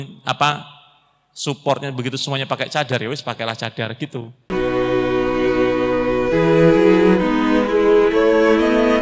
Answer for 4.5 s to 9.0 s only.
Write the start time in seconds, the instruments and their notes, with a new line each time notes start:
4.50 cello B2, viola D#4, violin F#4 B4
6.30 cello E3, viola E4, violin G#4
6.75 cello F#3
7.19 cello G#3, viola B3, violin D#4
7.67 viola G#3, violin E4
8.11 viola A3, cello A3, violin C#5
8.58 viola B3, violin D#5